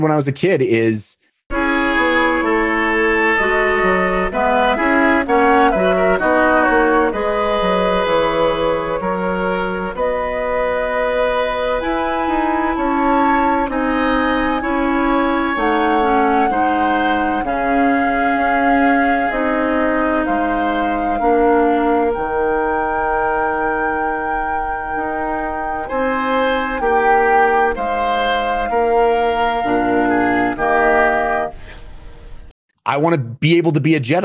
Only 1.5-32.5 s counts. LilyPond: <<
  \new Staff \with { instrumentName = "flute" } { \time 4/4 \tempo 4 = 64 cis''2 dis''4 e''4 | fis''8 e''8 dis''8 cis''8 dis''4 cis''4~ | cis''4 dis''2 gis''4 | a''4 gis''2 fis''4~ |
fis''4 f''2 dis''4 | f''2 g''2~ | g''2 gis''4 g''4 | f''2. dis''4 | }
  \new Staff \with { instrumentName = "oboe" } { \time 4/4 gis'4 a'2 b'8 gis'8 | cis''8 b'16 ais'16 fis'4 b'2 | ais'4 b'2. | cis''4 dis''4 cis''2 |
c''4 gis'2. | c''4 ais'2.~ | ais'2 c''4 g'4 | c''4 ais'4. gis'8 g'4 | }
  \new Staff \with { instrumentName = "clarinet" } { \time 4/4 e'2 fis'4 b8 e'8 | cis'8 fis'8 dis'4 gis'2 | fis'2. e'4~ | e'4 dis'4 e'4 dis'8 cis'8 |
dis'4 cis'2 dis'4~ | dis'4 d'4 dis'2~ | dis'1~ | dis'2 d'4 ais4 | }
  \new Staff \with { instrumentName = "bassoon" } { \time 4/4 cis'8 b8 a4 gis8 fis8 gis8 cis'8 | ais8 fis8 b8 ais8 gis8 fis8 e4 | fis4 b2 e'8 dis'8 | cis'4 c'4 cis'4 a4 |
gis4 cis4 cis'4 c'4 | gis4 ais4 dis2~ | dis4 dis'4 c'4 ais4 | gis4 ais4 ais,4 dis4 | }
>>